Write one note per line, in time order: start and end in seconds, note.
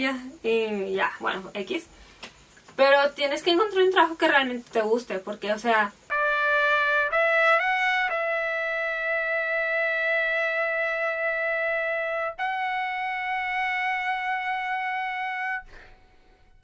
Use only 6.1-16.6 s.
6.10 7.10 D5
7.11 7.59 E5
7.59 8.09 F#5
8.09 12.34 E5
12.38 15.63 F#5